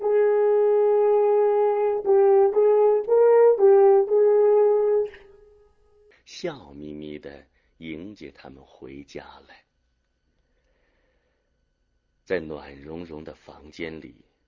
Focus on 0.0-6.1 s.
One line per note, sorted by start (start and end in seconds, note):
0.00 2.03 G#4
2.05 2.52 G4
2.52 3.03 G#4
3.07 3.58 A#4
3.58 4.07 G4
4.07 5.09 G#4